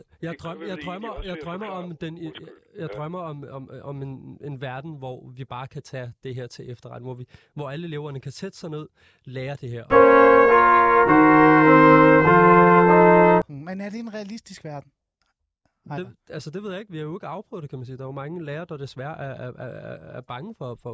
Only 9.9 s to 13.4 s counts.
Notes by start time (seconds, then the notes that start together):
9.90 A#3 C#4 C5 C#5
10.48 F4 A#4
11.06 D#3 F#4 C5
11.65 C4
12.24 F3 F4 A4
12.88 D#4